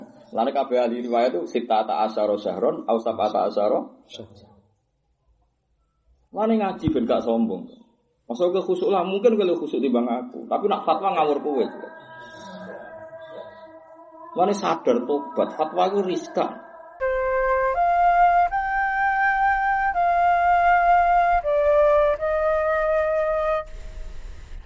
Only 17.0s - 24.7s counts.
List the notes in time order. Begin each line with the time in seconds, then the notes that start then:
17.00 C5
17.74 F5
18.50 G5
19.93 F5
21.43 D5
22.18 D#5